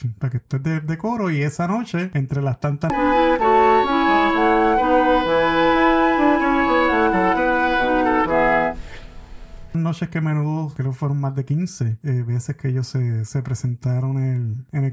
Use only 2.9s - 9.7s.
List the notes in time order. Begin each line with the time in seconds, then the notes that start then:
2.90 B3 D4 B4 G#5
3.13 E4
3.38 A3 F#4 C#5 A5
3.82 C#4 E4 G#5
4.07 G#3
4.33 A3 F#5
4.76 B3 D#4 B4
5.24 E3 E4 G#5
5.73 E4
6.17 D4
6.40 C#4 C#5
6.66 B3
6.86 A3 F#5
7.12 F#3 A4
7.34 B3 B4
7.77 B2 D#4
8.04 A4
8.24 E3 B3 G#4 E5